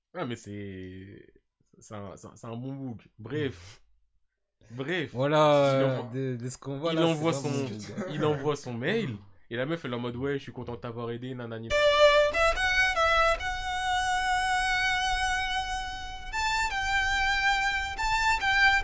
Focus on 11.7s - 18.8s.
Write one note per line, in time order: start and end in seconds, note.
11.70 12.31 D5
12.33 12.54 E5
12.56 12.95 F#5
12.95 13.37 E5
13.39 16.32 F#5
16.32 16.70 A5
16.70 17.96 G5
17.97 18.39 A5
18.40 18.82 G5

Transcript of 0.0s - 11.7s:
Ah, mais c'est... C'est un, bon bouc. Bref. Bref. Voilà, Il euh, envoie- de, de ce qu'on voit il là. envoie son... il envoie son mail. Et la meuf, elle est en mode, ouais, je suis content de t'avoir aidé, nanani